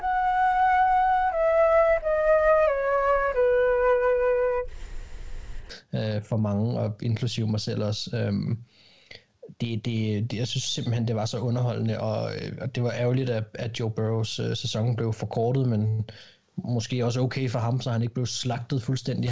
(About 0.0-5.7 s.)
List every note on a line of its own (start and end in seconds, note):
0.00 1.32 F#5
1.32 1.98 E5
2.02 2.67 D#5
2.67 3.33 C#5
3.34 4.67 B4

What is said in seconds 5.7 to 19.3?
øh, for mange, og inklusive mig selv også. Øh, det, det, det, jeg synes simpelthen, det var så underholdende, og, øh, og det var ærgerligt, at, at Joe Burrows øh, sæson blev forkortet, men måske også okay for ham, så han ikke blev slagtet fuldstændig.